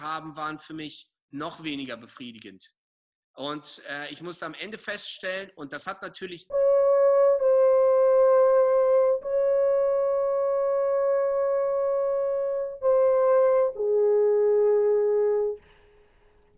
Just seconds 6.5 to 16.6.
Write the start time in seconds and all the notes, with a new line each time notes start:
6.50 C#5
7.39 C5
9.21 C#5
12.81 C5
13.75 G#4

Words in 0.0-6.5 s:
haben, waren für mich noch weniger befriedigend. Und äh, ich musste am Ende feststellen, und das hat natürlich